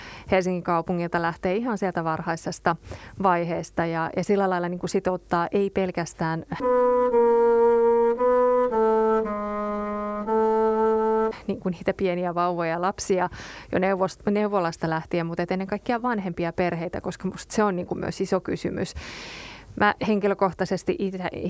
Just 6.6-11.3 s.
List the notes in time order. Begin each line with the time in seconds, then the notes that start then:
6.60 B3
7.10 A#3
8.16 B3
8.70 A3
9.23 G#3
10.25 A3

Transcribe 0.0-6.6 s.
Helsingin kaupungilta lähteä ihan sieltä varhaisesta vaiheesta ja, ja sillä lailla niin kuin sitouttaa ei pelkästään